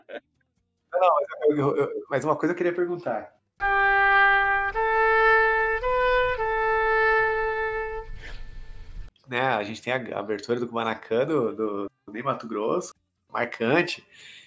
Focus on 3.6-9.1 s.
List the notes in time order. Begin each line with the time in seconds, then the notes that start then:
3.60 G4
4.74 A4
5.81 B4
6.37 A4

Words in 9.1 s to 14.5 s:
Né, a gente tem a abertura do Kubanacan do, do, do Ney Mato Grosso, marcante.